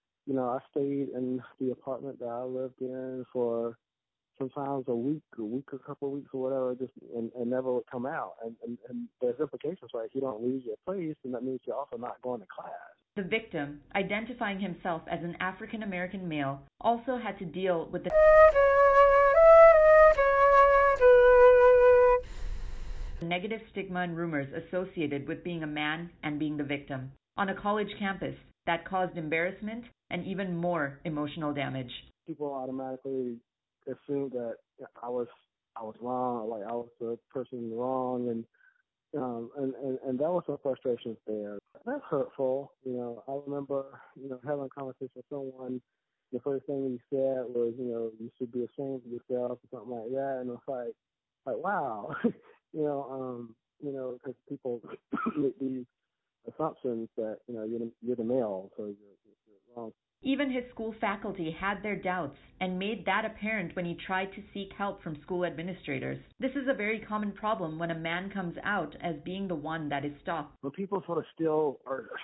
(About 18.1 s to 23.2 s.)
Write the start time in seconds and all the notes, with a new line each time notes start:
18.10 D#5
18.53 C#5
19.34 E5
19.73 D#5
20.16 C#5
20.99 B4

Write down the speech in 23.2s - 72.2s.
negative stigma and rumors associated with being a man and being the victim. On a college campus, that caused embarrassment and even more emotional damage. People automatically assumed that I was I was wrong, like I was the person wrong, and um, and, and and that was some frustrations there. That's hurtful. You know, I remember you know having a conversation with someone. The first thing he said was, you know, you should be ashamed of yourself or something like that. And it's like, like wow, you know, um, you know, because people make these assumptions that you know you're the, you're the male, so you're, even his school faculty had their doubts and made that apparent when he tried to seek help from school administrators. This is a very common problem when a man comes out as being the one that is stopped. When people sort of still are